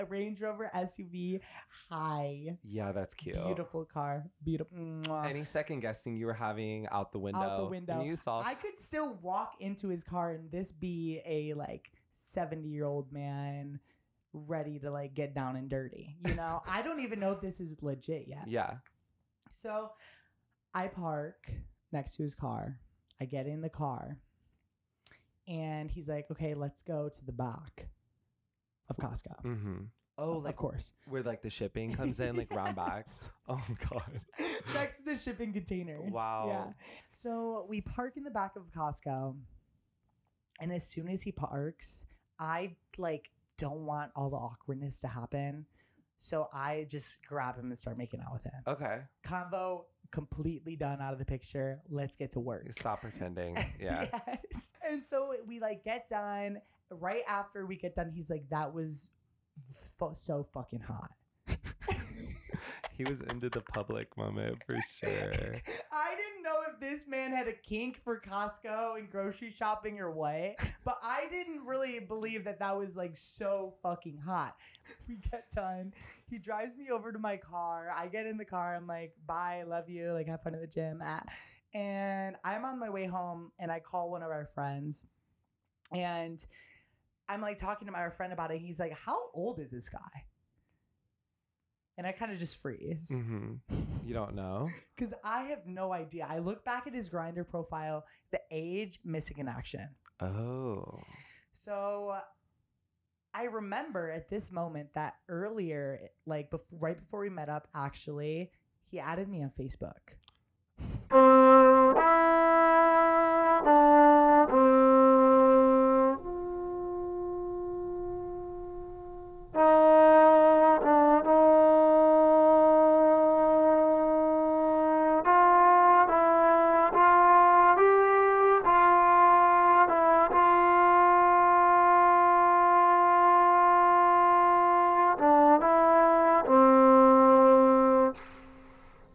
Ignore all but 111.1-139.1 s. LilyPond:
\new Staff \with { instrumentName = "trombone" } { \time 4/4 \tempo 4 = 71 c'4 e'2 d'4 | c'2 f'2~ | f'2 dis'4. d'8 | dis'1~ |
dis'8. f'4 e'4 f'4 g'16~ | g'8. f'4. e'8 f'4~ f'16~ | f'1~ | f'8 d'8 e'4 c'2 | }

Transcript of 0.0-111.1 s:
Range Rover SUV. Hi, yeah, that's cute. beautiful car, beautiful. Mwah. Any second guessing you were having out the window. out the window. You saw I could still walk into his car and this be a like 70 year old man ready to like get down and dirty. You know, I don't even know if this is legit yet. Yeah. So I park next to his car. I get in the car and he's like, okay, let's go to the back of Costco. Mm-hmm. Oh, of course. where like the shipping comes in, like round back. Oh god. next to the shipping containers. Wow. Yeah. So we park in the back of Costco, and as soon as he parks, I like don't want all the awkwardness to happen. So I just grab him and start making out with him. Okay. Convo completely done out of the picture. Let's get to work. Stop pretending. Yeah. yes. And so we like get done. Right after we get done, he's like, "That was fu- so fucking hot." He was into the public moment for sure. I didn't know if this man had a kink for Costco and grocery shopping or what, but I didn't really believe that that was like so fucking hot. We get done. He drives me over to my car. I get in the car. I'm like, bye, love you. Like, have fun at the gym. Ah. And I'm on my way home and I call one of our friends and I'm like talking to my friend about it. He's like, how old is this guy? And I kind of just freeze hmm You don't know? because I have no idea. I look back at his Grindr profile, the age missing in action. Oh. So I remember at this moment that earlier, like before, right before we met up, actually, he added me on Facebook.